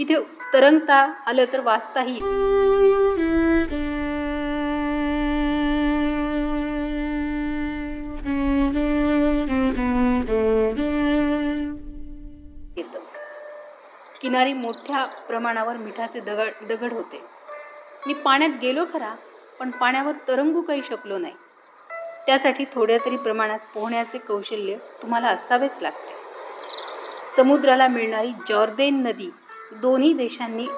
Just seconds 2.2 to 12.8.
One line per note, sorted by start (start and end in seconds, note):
2.20 3.17 G4
3.17 3.67 E4
3.69 8.23 D4
8.23 8.74 C#4
8.74 9.48 D4
9.48 9.73 C4
9.76 10.26 B3
10.27 10.76 A3
10.76 11.77 D4